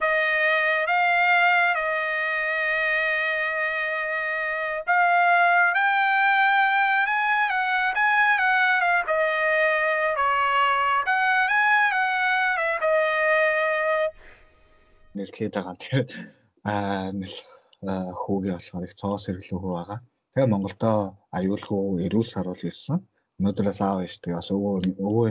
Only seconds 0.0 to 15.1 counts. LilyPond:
\new Staff \with { instrumentName = "trumpet" } { \time 4/4 \tempo 4 = 136 dis''2 f''2 | dis''1~ | dis''2. f''4~ | f''4 g''2. |
gis''4 fis''4 gis''4 fis''4 | f''8 dis''2~ dis''8 cis''4~ | cis''4 fis''4 gis''4 fis''4~ | fis''8 e''8 dis''2. | }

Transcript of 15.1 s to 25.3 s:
нэрлэхэд байгаа тэр хүүгээ болохоор их цоос хэрэглэн хөө байгаа. Тэгээ Монголдо аюулгүй эрүүл саруул ирсэн. Өнөөдрөөс аав ээж тэгээ бас өвөө өвөө